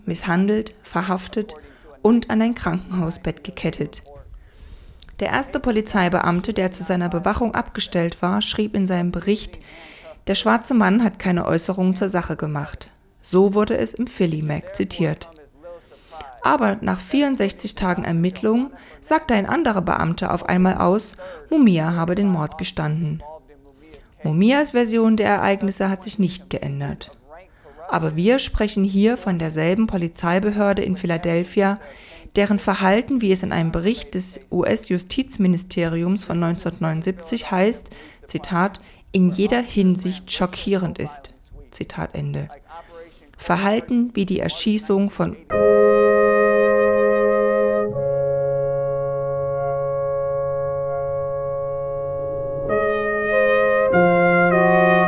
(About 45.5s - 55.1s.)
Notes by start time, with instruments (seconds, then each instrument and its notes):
45.50 tuba G#3, trombone G#4, horn C5, trumpet D#5
47.88 tuba C#3, horn C#5, trumpet F5
52.68 tuba G#3, trumpet D#5
53.30 horn C5
53.92 tuba F3, trumpet F5
54.50 trombone F#4, trumpet D#5